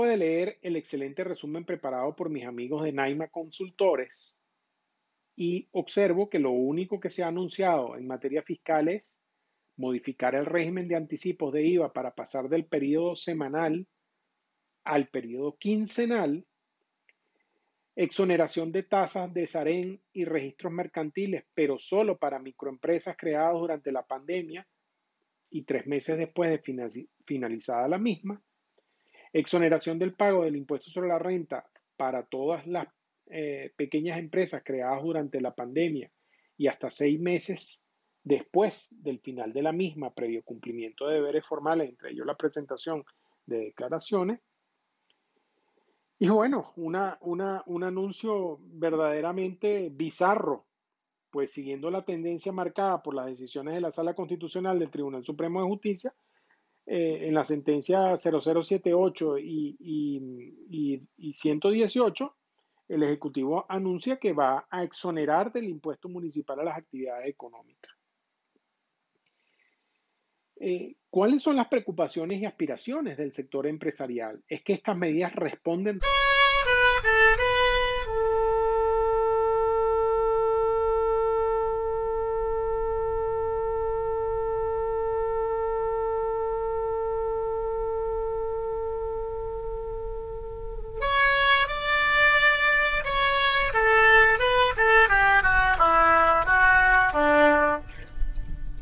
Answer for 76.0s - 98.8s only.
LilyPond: \new Staff \with { instrumentName = "oboe" } { \time 4/4 \tempo 4 = 88 cis''4 b'8 a'8 b'4 a'4~ | a'1~ | a'1~ | a'1~ |
a'1~ | a'2 cis''4 d''4~ | d''4 cis''4 a'4 b'8 a'8 | g'8 fis'8 e'4 fis'4 d'4 | }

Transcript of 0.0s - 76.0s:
de leer el excelente resumen preparado por mis amigos de Naima Consultores y observo que lo único que se ha anunciado en materia fiscal es modificar el régimen de anticipos de IVA para pasar del periodo semanal al periodo quincenal, exoneración de tasas de SAREN y registros mercantiles, pero solo para microempresas creadas durante la pandemia y tres meses después de finalizada la misma, exoneración del pago del impuesto sobre la renta para todas las eh, pequeñas empresas creadas durante la pandemia y hasta seis meses después del final de la misma, previo cumplimiento de deberes formales, entre ellos la presentación de declaraciones. Y bueno, una, un anuncio verdaderamente bizarro, pues siguiendo la tendencia marcada por las decisiones de la Sala Constitucional del Tribunal Supremo de Justicia, eh, en la sentencia 0078 y, y, y 118, el Ejecutivo anuncia que va a exonerar del impuesto municipal a las actividades económicas. Eh, ¿Cuáles son las preocupaciones y aspiraciones del sector empresarial? Es que estas medidas responden